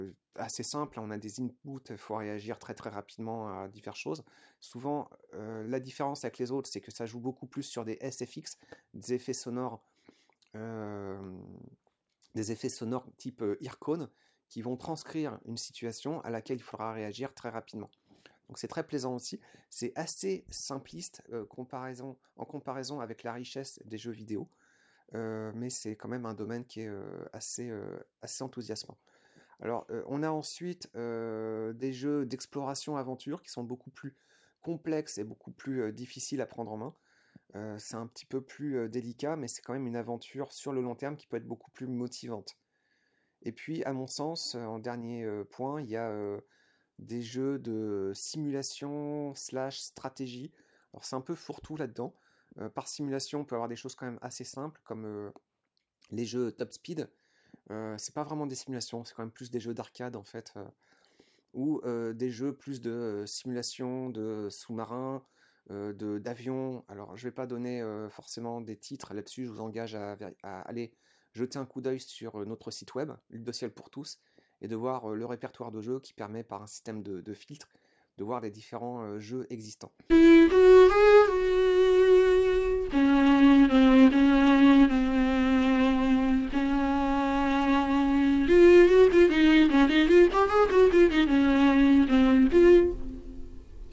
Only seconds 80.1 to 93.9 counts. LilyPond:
\new Staff \with { instrumentName = "viola" } { \time 4/4 \tempo 4 = 150 e'4 fis'4 gis'4 fis'4~ | fis'2. cis'4~ | cis'4 c'4 cis'2 | c'1 |
cis'1~ | cis'4 f'4 fis'8 f'8 dis'4 | cis'8 dis'8 f'8 g'8 gis'8 fis'8 f'8 dis'8 | cis'2 c'4 f'4 | }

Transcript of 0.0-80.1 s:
assez simple. On a des inputs, il faut réagir très très rapidement à diverses choses. Souvent, la différence avec les autres, c'est que ça joue beaucoup plus sur des SFX, des effets sonores, des effets sonores type Earcone, qui vont transcrire une situation à laquelle il faudra réagir très rapidement. Donc c'est très plaisant aussi. C'est assez simpliste comparaison, en comparaison avec la richesse des jeux vidéo, mais c'est quand même un domaine qui est assez, assez enthousiasmant. Alors, euh, on a ensuite euh, des jeux d'exploration-aventure qui sont beaucoup plus complexes et beaucoup plus euh, difficiles à prendre en main. c'est un petit peu plus délicat, mais c'est quand même une aventure sur le long terme qui peut être beaucoup plus motivante. Et puis, à mon sens, en dernier point, il y a des jeux de simulation slash stratégie. Alors, c'est un peu fourre-tout là-dedans. par simulation, on peut avoir des choses quand même assez simples, comme les jeux Top Speed, euh, c'est pas vraiment des simulations, c'est quand même plus des jeux d'arcade en fait, euh, ou euh, des jeux plus de simulation de sous-marins, d'avions. Alors, je ne vais pas donner forcément des titres là-dessus, je vous engage à, aller jeter un coup d'œil sur notre site web, Ludociel pour tous, et de voir le répertoire de jeux qui permet par un système de, filtre de voir les différents jeux existants.